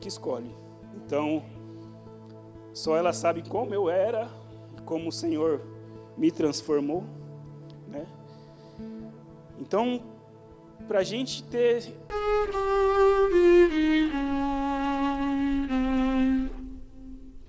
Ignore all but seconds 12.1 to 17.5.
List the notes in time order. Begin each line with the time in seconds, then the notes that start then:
12.10 G#4
12.52 G4
13.31 F4
13.70 D#4
14.11 C#4
15.67 C4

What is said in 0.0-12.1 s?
que escolhe. Então, só ela sabe como eu era como o Senhor me transformou. Né? Então, para a gente ter